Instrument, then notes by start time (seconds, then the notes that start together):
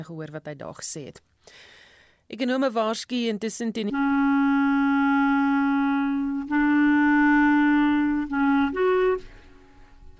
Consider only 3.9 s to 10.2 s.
clarinet
3.90 C#4
6.48 D4
8.27 C#4
8.72 F#4